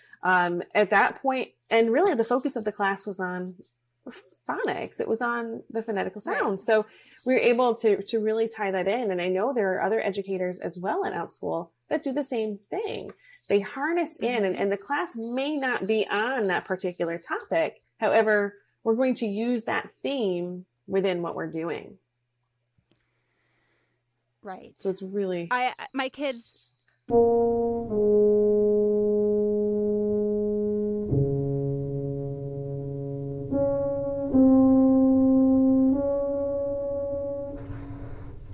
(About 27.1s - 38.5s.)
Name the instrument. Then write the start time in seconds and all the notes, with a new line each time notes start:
tuba
27.10 A#3
27.89 G#3
31.10 C#3
33.51 C#4
34.32 C4
35.91 C#4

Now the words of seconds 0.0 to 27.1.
Um, at that point, and really the focus of the class was on phonics. It was on the phonetical sounds. Right. So we were able to, to really tie that in. And I know there are other educators as well in Outschool that do the same thing. They harness in mm-hmm. and, and the class may not be on that particular topic. However, we're going to use that theme within what we're doing. Right. So it's really I my kids